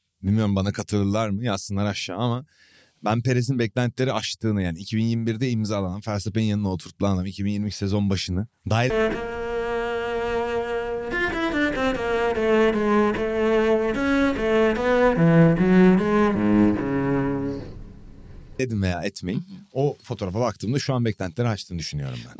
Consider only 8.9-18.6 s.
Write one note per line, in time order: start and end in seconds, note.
8.90 9.10 A3
9.13 11.11 A#3
11.11 11.31 F4
11.33 11.52 E4
11.52 11.72 D4
11.75 11.95 C4
11.95 12.35 A#3
12.35 12.73 A3
12.73 13.13 G#3
13.16 13.94 A3
13.94 14.35 C#4
14.37 14.76 A3
14.76 15.16 B3
15.16 15.56 E3
15.58 15.98 F#3
15.98 16.35 G#3
16.35 16.75 G#2
16.79 17.59 C#3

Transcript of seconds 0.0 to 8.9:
Bilmiyorum bana katılırlar mı yazsınlar aşağı ama ben Perez'in beklentileri aştığını yani 2021'de imzalanan Verstappen'in yanına oturtulan adam 2022 sezon başını dahil